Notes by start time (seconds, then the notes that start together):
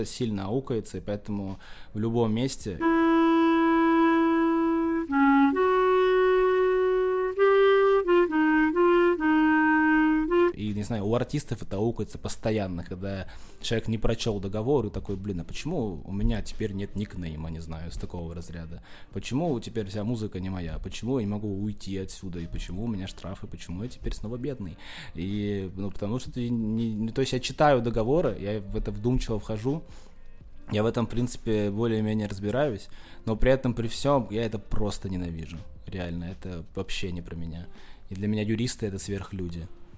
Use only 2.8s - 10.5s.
2.80 E4
5.07 C#4
5.52 F#4
7.36 G4
8.04 F4
8.27 D#4
8.72 F4
9.16 D#4
10.27 F4